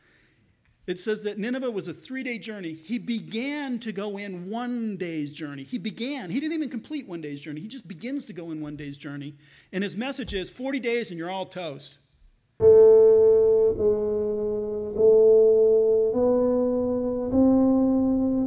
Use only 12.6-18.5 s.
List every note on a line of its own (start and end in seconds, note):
12.60 13.74 A3
13.77 14.95 G#3
14.96 16.13 A3
16.13 17.31 B3
17.31 18.47 C4